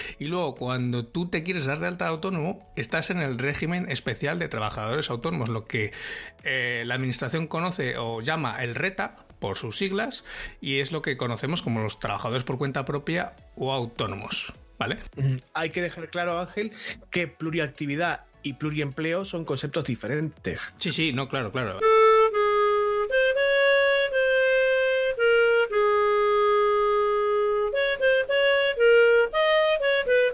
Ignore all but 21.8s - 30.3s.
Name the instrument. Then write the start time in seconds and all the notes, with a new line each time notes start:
clarinet
21.80 A4
22.31 G#4
23.09 C5
23.35 C#5
24.11 C5
25.17 A#4
25.70 G#4
27.72 C#5
27.99 C5
28.28 C#5
28.76 A#4
29.32 D#5
29.80 C#5
30.06 B4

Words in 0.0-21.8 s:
Y luego, cuando tú te quieres dar de alta de autónomo, estás en el régimen especial de trabajadores autónomos, lo que eh, la administración conoce o llama el RETA, por sus siglas, y es lo que conocemos como los trabajadores por cuenta propia o autónomos. ¿Vale? Hay que dejar claro, Ángel, que pluriactividad y pluriempleo son conceptos diferentes. Sí, sí, no, claro, claro.